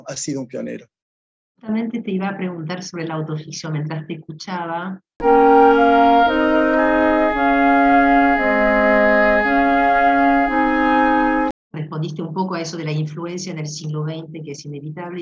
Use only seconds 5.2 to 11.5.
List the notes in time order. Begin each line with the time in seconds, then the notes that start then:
5.20 A#3 C#4 A#4 G5
5.76 F5
6.25 C4 D#4 D#5
6.77 G#4
7.33 C#4 F5
8.36 G#3 C4 D#5
9.43 C#4 F5
10.46 C4 D#4 G#5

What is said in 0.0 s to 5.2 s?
ha sido un pionero. Justamente te iba a preguntar sobre la autoficción. Mientras te escuchaba,